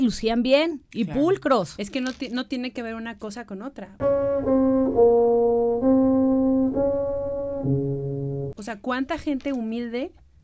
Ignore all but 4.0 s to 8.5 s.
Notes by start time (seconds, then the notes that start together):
4.00 C#4
4.45 C4
4.95 A#3
5.81 C4
6.74 C#4
7.63 C#3